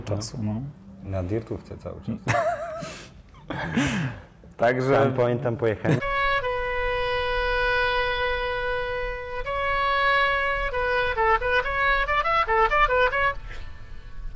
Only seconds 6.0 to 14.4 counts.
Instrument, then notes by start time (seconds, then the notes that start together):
oboe
6.00 C#5
6.42 B4
9.44 C#5
10.72 B4
11.16 A4
11.41 B4
11.64 C#5
12.07 D5
12.23 E5
12.47 A4
12.70 D5
12.88 B4
13.11 C#5